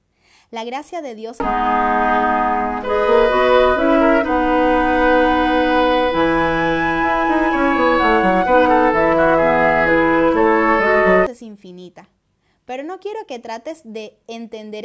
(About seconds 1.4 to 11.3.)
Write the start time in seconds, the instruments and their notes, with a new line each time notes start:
1.40 bassoon G#3, clarinet B3, oboe D#4, flute G#4
2.82 clarinet G#4, oboe B4, flute D#5
3.06 bassoon A#3
3.29 bassoon B3, clarinet F#4
3.75 bassoon C#4, clarinet E4, flute E5
4.00 oboe A#4
4.21 bassoon B3, clarinet D#4, oboe B4, flute F#5
6.10 bassoon E3, clarinet E4, flute G#5
7.02 bassoon E4
7.28 bassoon D#4
7.51 bassoon C#4, oboe C#5
7.75 bassoon B3
7.97 bassoon A3, flute F#5
8.22 bassoon F#3
8.45 bassoon B3, clarinet D#4, oboe B4
8.68 oboe A4
8.93 bassoon E3, clarinet E4, flute E5
9.17 oboe F#4
9.37 clarinet B3, oboe G#4
9.85 clarinet E4, flute B4
10.33 bassoon A3, oboe A4, flute C#5
10.78 bassoon G#3, clarinet F#4, flute D#5
11.05 bassoon F#3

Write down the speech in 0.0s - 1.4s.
La gracia de Dios